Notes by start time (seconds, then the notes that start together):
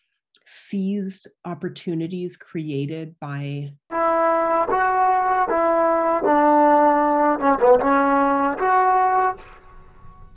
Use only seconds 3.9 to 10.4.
3.90 E4
4.70 F#4
5.48 E4
6.23 D4
7.39 C#4
7.60 B3
7.80 C#4
8.58 F#4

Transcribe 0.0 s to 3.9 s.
seized opportunities created by